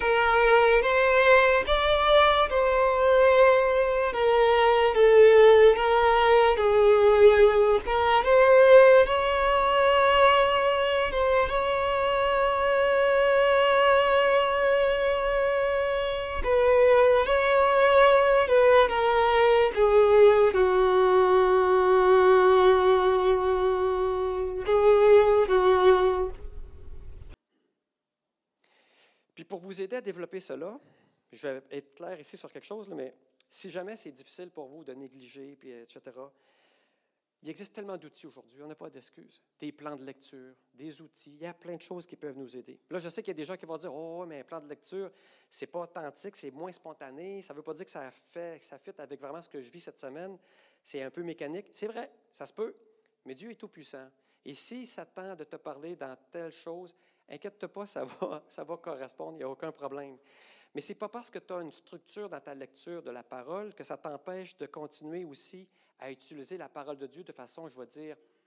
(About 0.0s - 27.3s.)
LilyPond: \new Staff \with { instrumentName = "violin" } { \time 4/4 \tempo 4 = 73 ais'4 c''4 d''4 c''4~ | c''4 ais'4 a'4 ais'4 | gis'4. ais'8 c''4 cis''4~ | cis''4. c''8 cis''2~ |
cis''1 | b'4 cis''4. b'8 ais'4 | gis'4 fis'2.~ | fis'2 gis'4 fis'4 | }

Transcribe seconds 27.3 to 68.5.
Puis pour vous aider à développer cela, je vais être clair ici sur quelque chose, mais si jamais c'est difficile pour vous de négliger, puis etc., il existe tellement d'outils aujourd'hui, on n'a pas d'excuses. Des plans de lecture, des outils, il y a plein de choses qui peuvent nous aider. Là, je sais qu'il y a des gens qui vont dire Oh, mais un plan de lecture, c'est pas authentique, c'est moins spontané, ça ne veut pas dire que ça fait, que ça fit avec vraiment ce que je vis cette semaine, c'est un peu mécanique. C'est vrai, ça se peut, mais Dieu est tout-puissant. Et s'il s'attend de te parler dans telle chose, inquiète-toi pas, ça va, correspondre, il n'y a aucun problème. Mais ce n'est pas parce que tu as une structure dans ta lecture de la parole que ça t'empêche de continuer aussi à utiliser la parole de Dieu de façon, je vais dire,